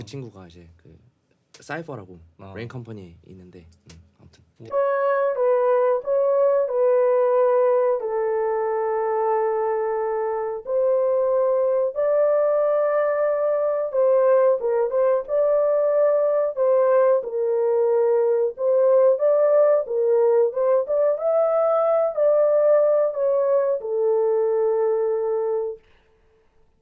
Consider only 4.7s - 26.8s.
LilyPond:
\new Staff \with { instrumentName = "horn" } { \time 4/4 \tempo 4 = 91 cis''4 b'4 cis''4 b'4~ | b'4 a'2.~ | a'4 c''2 d''4~ | d''2 c''4 ais'8 c''8 |
d''2 c''4 ais'4~ | ais'4 c''4 d''4 ais'4 | c''8 d''8 e''4. d''4. | cis''4 a'2. | }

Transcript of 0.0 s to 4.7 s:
어. 친구가 이제 그 Ciipher라고 아. Rain Company 있는데 음, 아무튼 되게